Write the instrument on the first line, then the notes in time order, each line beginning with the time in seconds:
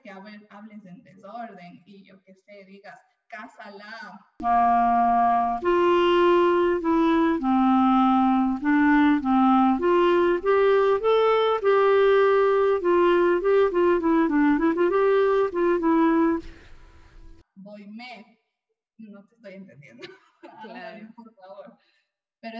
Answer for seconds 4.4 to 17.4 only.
clarinet
4.40 A#3
5.62 F4
6.80 E4
7.39 C4
8.60 D4
9.20 C4
9.79 F4
10.42 G4
11.00 A4
11.62 G4
12.81 F4
13.41 G4
13.71 F4
13.99 E4
14.28 D4
14.58 E4
14.74 F4
14.89 G4
15.52 F4
15.79 E4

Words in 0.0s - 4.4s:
que hables en desorden y yo que sé, digas, cásala,